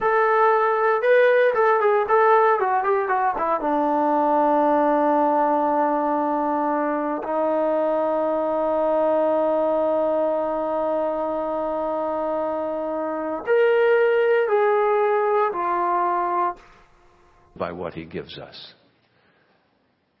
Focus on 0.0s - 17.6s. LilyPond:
\new Staff \with { instrumentName = "trombone" } { \time 4/4 \tempo 4 = 116 a'2 b'4 a'8 gis'8 | a'4 fis'8 g'8 fis'8 e'8 d'4~ | d'1~ | d'2 dis'2~ |
dis'1~ | dis'1~ | dis'2 ais'2 | gis'2 f'2 | }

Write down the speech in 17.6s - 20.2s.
by what He gives us.